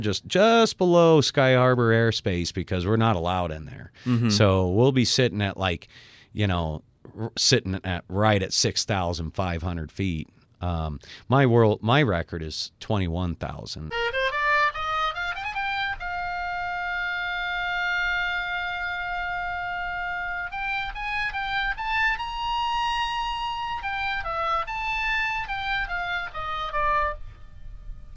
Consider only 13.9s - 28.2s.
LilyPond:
\new Staff \with { instrumentName = "oboe" } { \time 4/4 \tempo 4 = 145 ais'8 c''8 d''4 dis''4 f''8 g''16 gis''16 | g''4 f''2.~ | f''1~ | f''1 |
g''4 gis''4 g''4 a''4 | ais''1 | g''4 e''4 a''2 | g''4 f''4 dis''4 d''4 | }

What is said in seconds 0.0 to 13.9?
just just below Sky Harbor airspace because we're not allowed in there. So we'll be sitting at like, you know, r- sitting at right at six thousand five hundred feet. Um, my world, my record is twenty one thousand.